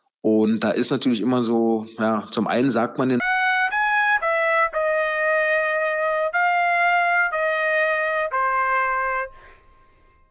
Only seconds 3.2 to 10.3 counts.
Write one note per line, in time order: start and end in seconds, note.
3.20 3.70 F#5
3.70 4.20 G#5
4.21 4.70 E5
4.73 6.32 D#5
6.32 7.31 F5
7.31 8.31 D#5
8.31 9.30 C5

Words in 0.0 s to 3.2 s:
Und da ist natürlich immer so, ja, zum einen sagt man den